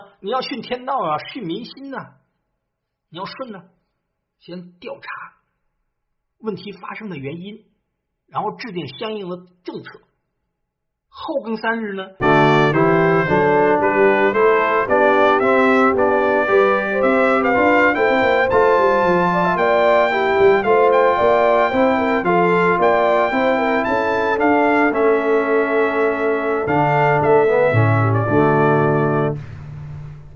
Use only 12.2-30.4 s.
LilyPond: <<
  \new Staff \with { instrumentName = "trumpet" } { \time 4/4 \tempo 4 = 112 d''4 c''2 b'4 | c''4 d''4 e''4 d''4~ | d''4 e''8. f''4 g''4 a''16~ | a''4.~ a''16 g''2 f''16~ |
f''16 g''2~ g''8 f''4 g''16~ | g''4.~ g''16 a''4 f''4 e''16~ | e''2. f''4 | e''4.~ e''16 d''2~ d''16 | }
  \new Staff \with { instrumentName = "horn" } { \time 4/4 fis'4 g'4 a'4 g'4 | a'4 g'2. | b'8. c''4 b'4 c''4~ c''16~ | c''4~ c''16 d''16 e''16 d''4 g'4 c''16~ |
c''8. d''4 c''8 ais'8 a'4 d''16~ | d''8. c''8 ais'8 a'2~ a'16~ | a'1~ | a'4. g'8 fis'2 | }
  \new Staff \with { instrumentName = "trombone" } { \time 4/4 a4 e'4 d'2 | e'4 d'4 c'4 d'4 | g'2 f'8. e'4 f'16~ | f'2~ f'8. e'4 f'16~ |
f'4.~ f'16 e'4 f'4~ f'16~ | f'8. e'2 d'4 cis'16~ | cis'2. d'4~ | d'8 b8 cis'4 a2 | }
  \new Staff \with { instrumentName = "tuba" } { \time 4/4 d4 e4 fis4 g4 | a4 b4 c'4 b4 | g4 c'4 d'8. a16 c'16 ais8 a16~ | a16 g8 f4 ais4. g8 a16~ |
a8. ais4 c'4 f4 ais16~ | ais8. c'4 cis'4 d'4 a16~ | a2. d4 | a4 a,4 d2 | }
>>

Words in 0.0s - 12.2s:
你要训天道啊，训民心呐。你要顺呢，先调查问题发生的原因，然后制定相应的政策。后更三日呢，